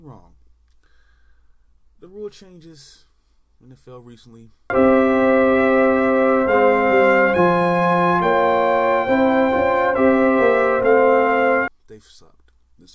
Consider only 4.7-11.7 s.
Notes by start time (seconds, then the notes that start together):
4.70 C4 G4 C5 E5
6.46 G#3 C4 F5
6.89 G3
7.33 F3 F4 G#5
8.20 A#3 C#5 G5
9.05 C4 E4 C5
9.51 C#4 F4
9.94 C4 G4 E5
10.39 A#3
10.81 A3 C4 F5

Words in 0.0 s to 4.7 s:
wrong. The rule changes in the NFL recently,